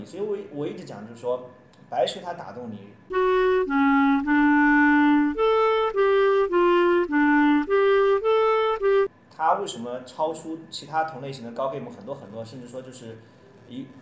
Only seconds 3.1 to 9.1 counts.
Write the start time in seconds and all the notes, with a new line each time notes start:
3.10 F#4
3.65 C#4
4.23 D4
5.35 A4
5.93 G4
6.49 F4
7.08 D4
7.67 G4
8.20 A4
8.80 G4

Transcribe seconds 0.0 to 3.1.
所以我我一直讲，就是说白雪它打动你，